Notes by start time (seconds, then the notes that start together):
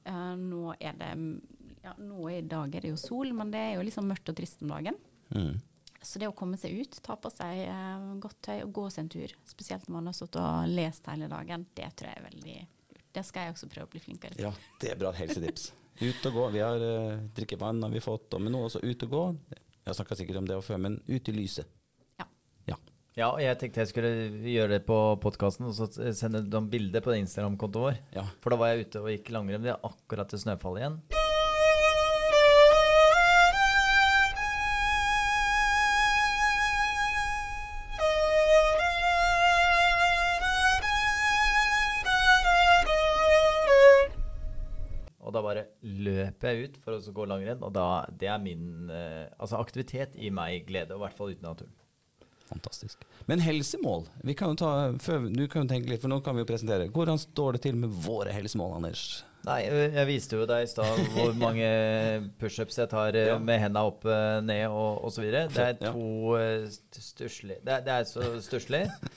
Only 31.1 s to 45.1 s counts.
31.13 D#5
32.32 D5
32.72 D#5
33.13 F5
33.52 G5
34.35 G#5
37.98 D#5
38.78 F5
40.40 F#5
40.82 G#5
42.05 F#5
42.43 F5
42.85 D#5
43.66 C#5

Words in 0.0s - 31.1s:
nå er det ja, Nå i dag er det jo sol, men det er jo sånn mørkt og trist om dagen. Mm. Så det å komme seg ut, ta på seg eh, godt tøy og gå seg en tur, spesielt når man har sittet og lest hele dagen, det tror jeg er veldig lurt. Det skal jeg også prøve å bli flinkere til. Ja, det er bra helsetips. Ut og gå. Vi har uh, drikkevann har vi fått, og men nå også ut og gå. Jeg har snakka sikkert om det før, men ut i lyset. Ja. Og jeg tenkte jeg skulle gjøre det på podkasten og så sende noen bilder på Instagram-kontoen vår. Ja. For da var jeg ute og gikk langrenn. Det er akkurat til snøfall igjen.